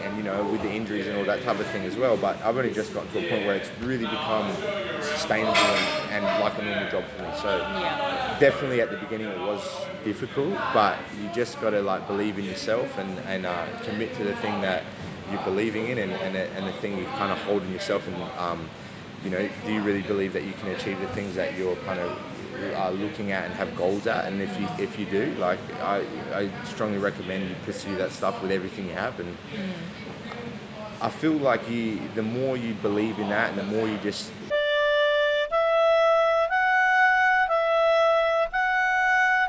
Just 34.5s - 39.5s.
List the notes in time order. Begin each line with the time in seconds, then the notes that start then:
34.50 D5
35.50 E5
36.49 F#5
37.47 E5
38.52 F#5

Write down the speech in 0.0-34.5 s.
and you know, with the injuries and all that type of thing as well. But I've only just gotten to a point where it's really become sustainable and, and like a normal job for me. So Yeah. definitely at the beginning it was difficult, but you just got to like believe in yourself and and uh, commit to the thing that you're believing in and and the, and the thing you kind of hold in yourself and um, you know do you really believe that you can achieve the things that you're kind of are looking at and have goals at and if you if you do like I, I strongly recommend you pursue that stuff with everything you have and I feel like you the more you believe in that and the more you just